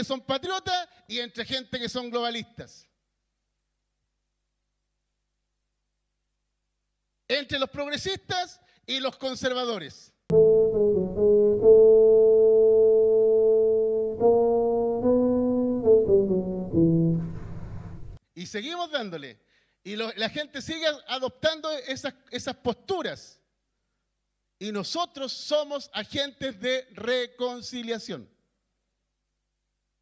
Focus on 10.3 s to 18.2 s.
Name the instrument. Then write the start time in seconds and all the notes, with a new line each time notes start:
tuba
10.30 A3
10.73 G#3
10.94 F#3
11.15 G#3
11.61 A3
14.20 A#3
15.02 B3
15.83 A3
16.07 G3
16.28 F#3
16.73 E3